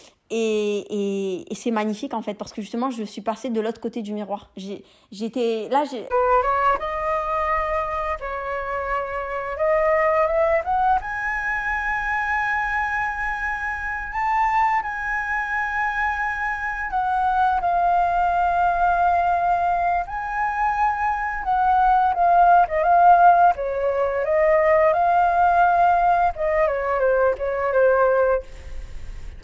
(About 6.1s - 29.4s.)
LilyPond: \new Staff \with { instrumentName = "flute" } { \time 4/4 \tempo 4 = 86 b'8 cis''8 dis''2 cis''4~ | cis''4 dis''4 e''8 fis''8 gis''4~ | gis''2.~ gis''8 a''8~ | a''8 gis''2. fis''8~ |
fis''8 f''2.~ f''8 | gis''2 fis''4 f''8. dis''16 | f''4 cis''4 dis''4 f''4~ | f''4 dis''8 cis''8 c''8 cis''8 c''4 | }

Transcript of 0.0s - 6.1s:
et, c'est magnifique en fait parce que justement je suis passée de l'autre côté du miroir. J'étais là